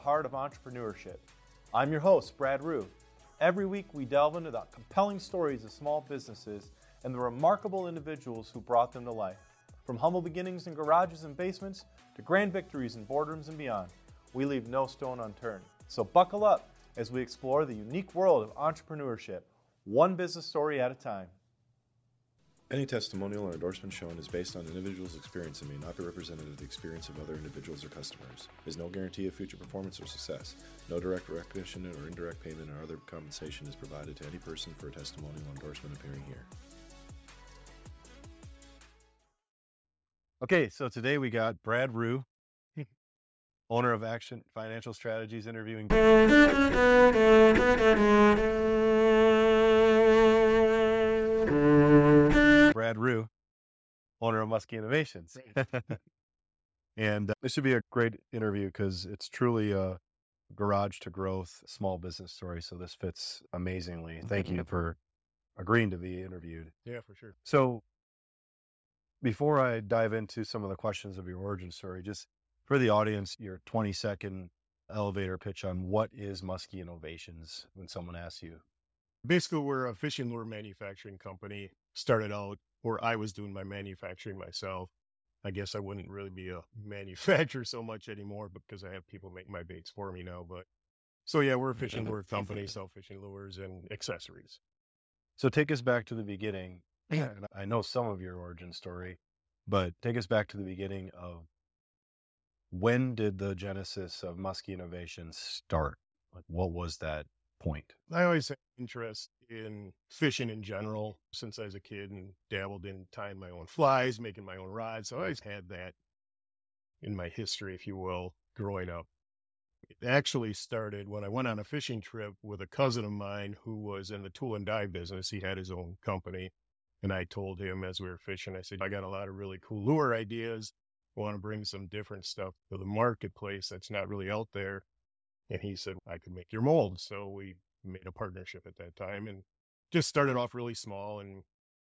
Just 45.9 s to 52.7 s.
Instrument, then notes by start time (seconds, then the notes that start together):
cello
45.90 A3
46.29 D4
46.51 C#4
46.74 B3
47.13 A3
47.58 B3
47.78 A3
47.96 G#3
48.37 A3
51.49 D3
52.33 D4